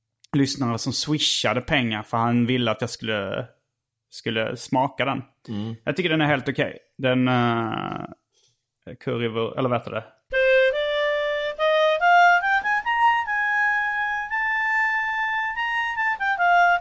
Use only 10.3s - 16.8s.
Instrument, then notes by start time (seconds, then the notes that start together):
clarinet
10.32 C5
10.72 D5
11.58 D#5
12.00 F5
12.41 G5
12.62 G#5
12.84 A#5
13.26 G#5
14.29 A5
15.55 A#5
15.96 A5
16.18 G5
16.37 F5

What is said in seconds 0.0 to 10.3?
lyssnare som swishade pengar för han ville att jag skulle, skulle smaka den. Jag tycker den är helt okej. Den... Uh, currywur... Eller vad heter det?